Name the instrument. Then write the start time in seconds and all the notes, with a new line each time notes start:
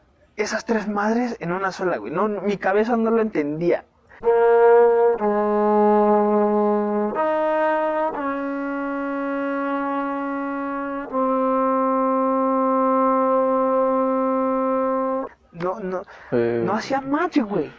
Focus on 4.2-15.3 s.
trombone
4.22 A#3
5.18 G#3
7.15 D#4
8.14 C#4
11.09 C4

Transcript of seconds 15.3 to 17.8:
No, no, Eh, no hacía match, güey.